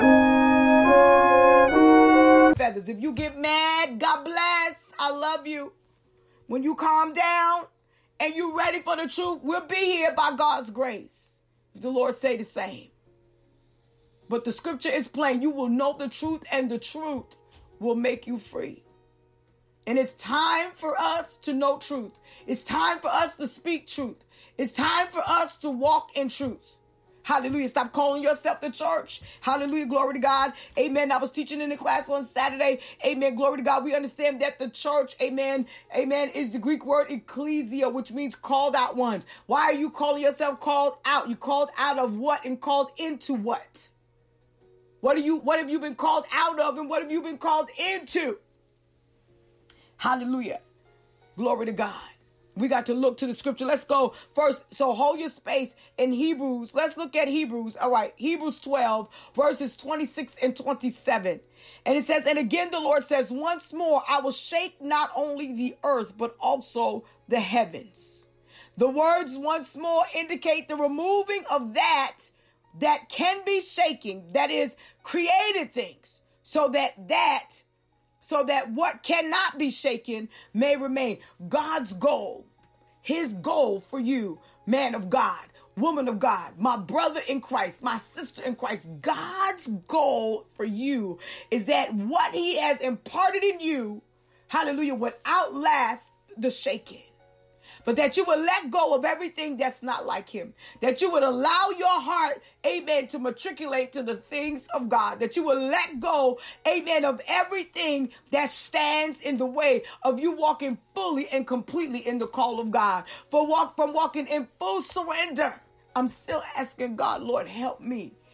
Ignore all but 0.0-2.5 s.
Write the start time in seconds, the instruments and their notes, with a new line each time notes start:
0.00 tuba C4, trombone D#4, horn D#5, trumpet G#5
0.83 tuba C#4, trombone F4, horn C#5
1.29 horn C5
1.68 tuba D#4, horn A#4, trumpet F#5
1.74 trombone F#4
2.12 horn C5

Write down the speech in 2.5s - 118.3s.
feathers. If you get mad, God bless. I love you. When you calm down and you're ready for the truth, we'll be here by God's grace. If the Lord say the same. But the scripture is plain. You will know the truth and the truth will make you free. And it's time for us to know truth. It's time for us to speak truth. It's time for us to walk in truth. Hallelujah. Stop calling yourself the church. Hallelujah. Glory to God. Amen. I was teaching in the class on Saturday. Amen. Glory to God. We understand that the church, amen, amen, is the Greek word ecclesia, which means called out ones. Why are you calling yourself called out? You called out of what and called into what? What are you, what have you been called out of and what have you been called into? Hallelujah. Glory to God. We got to look to the scripture. Let's go first. So hold your space in Hebrews. Let's look at Hebrews. All right. Hebrews 12 verses 26 and 27. And it says, and again, the Lord says, once more, I will shake not only the earth, but also the heavens. The words once more indicate the removing of that that can be shaking, that is created things, so that that, so that what cannot be shaken may remain. God's goal, his goal for you, man of God, woman of God, my brother in Christ, my sister in Christ, God's goal for you is that what he has imparted in you, hallelujah, would outlast the shaking but that you would let go of everything that's not like him. That you would allow your heart, amen, to matriculate to the things of God. That you would let go, amen, of everything that stands in the way of you walking fully and completely in the call of God. For walk from walking in full surrender. I'm still asking God, Lord, help me.